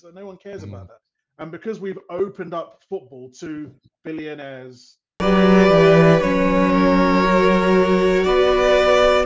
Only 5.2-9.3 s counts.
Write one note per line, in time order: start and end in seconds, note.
5.20 5.69 F#3
5.20 6.23 G4
5.20 6.72 B4
5.20 6.21 D5
5.69 6.20 E3
6.21 8.25 F#3
6.21 7.24 C#4
6.21 8.23 C#5
6.72 8.24 A#4
7.24 9.26 F#4
8.23 9.26 B3
8.23 9.26 B4
8.23 9.25 D5